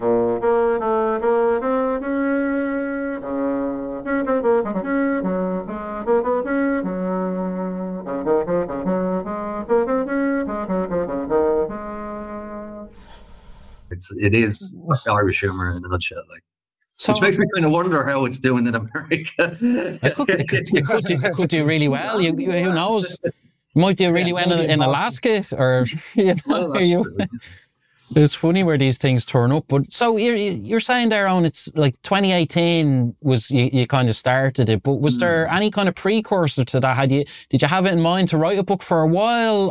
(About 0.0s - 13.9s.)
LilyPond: \new Staff \with { instrumentName = "bassoon" } { \time 4/4 \tempo 4 = 149 ais,4 ais4 a4 ais4 | c'4 cis'2. | cis2 cis'8 c'8 ais8 gis16 fis16 | cis'4 fis4 gis4 ais8 b8 |
cis'4 fis2. | cis8 dis8 f8 cis8 fis4 gis4 | ais8 c'8 cis'4 gis8 fis8 f8 cis8 | dis4 gis2. | }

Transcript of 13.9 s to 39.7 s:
It's it is Irish humor in a nutshell. Like. So, Which makes me kind of wonder how it's doing in America. it, could, it, could, it, could, do, it could do really well. You, who knows? might do really yeah, well in, in Alaska or you know, well, you, it's funny where these things turn up. But so you're, you're saying there on it's like 2018 was you, you kind of started it, but was mm. there any kind of precursor to that? Had you did you have it in mind to write a book for a while,